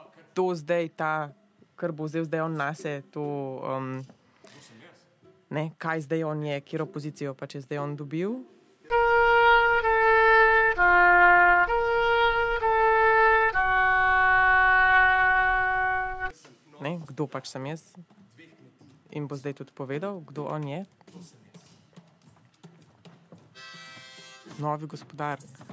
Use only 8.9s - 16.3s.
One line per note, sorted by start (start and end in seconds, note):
8.90 9.82 A#4
9.82 10.75 A4
10.76 11.67 F4
11.67 12.59 A#4
12.60 13.52 A4
13.52 16.29 F#4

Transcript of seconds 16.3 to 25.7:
ne, kdo pač sem jaz. In bo zdaj tudi povedal, kdo on je. Novi gospodar